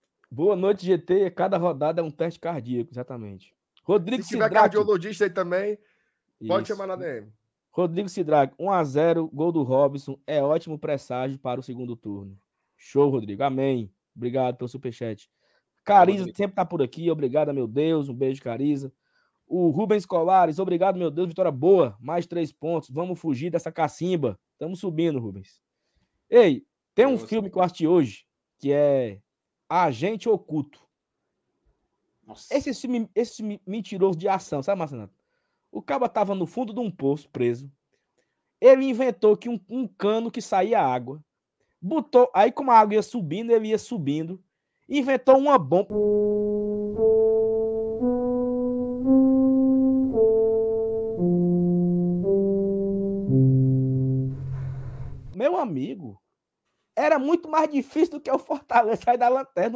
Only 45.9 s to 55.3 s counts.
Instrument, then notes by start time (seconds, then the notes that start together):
tuba
45.90 G#3
46.96 A3
47.99 B3
49.04 C4
50.12 A3
51.17 F3
52.23 G3
53.28 C3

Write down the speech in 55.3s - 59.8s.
Meu amigo, era muito mais difícil do que o Fortaleza sair da lanterna.